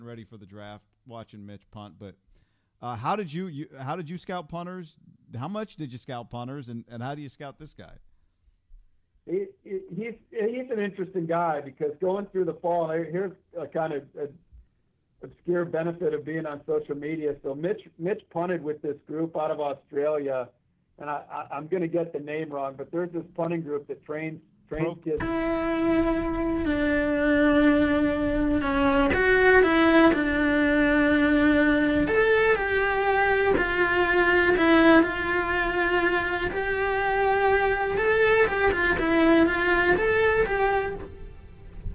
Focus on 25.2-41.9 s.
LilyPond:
\new Staff \with { instrumentName = "cello" } { \time 4/4 \tempo 4 = 122 e'2. d'4~ | d'2. cis'4 | fis'4 e'4 d'2~ | d'2 a'4 g'4~ |
g'4 f'2 e'4 | f'2. g'4~ | g'2 a'4 g'8 f'8 | e'4 f'4 a'4 g'4 | }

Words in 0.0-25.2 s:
ready for the draft, watching Mitch punt. But uh, how did you, you how did you scout punters? How much did you scout punters, and, and how do you scout this guy? He, he's he's an interesting guy because going through the fall, here's a kind of a obscure benefit of being on social media. So Mitch Mitch punted with this group out of Australia, and I, I, am going to get the name wrong, but there's this punting group that trains trains pro, kids.